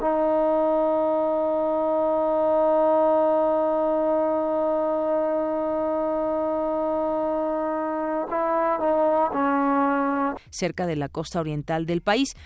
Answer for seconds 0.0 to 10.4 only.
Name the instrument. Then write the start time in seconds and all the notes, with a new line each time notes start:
trombone
0.00 D#4
8.30 E4
8.79 D#4
9.32 C#4